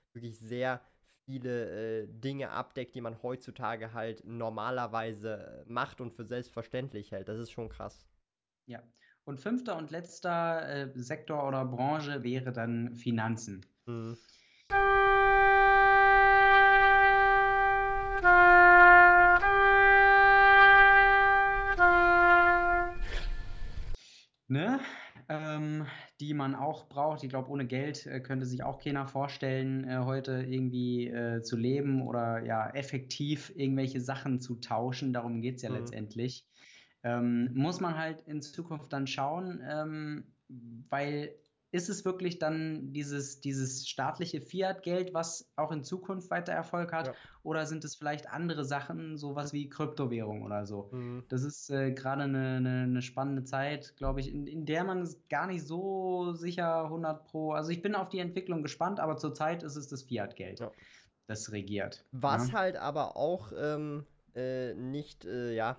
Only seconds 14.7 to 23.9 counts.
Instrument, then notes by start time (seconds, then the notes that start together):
oboe
14.70 G4
18.22 F4
19.41 G4
21.77 F4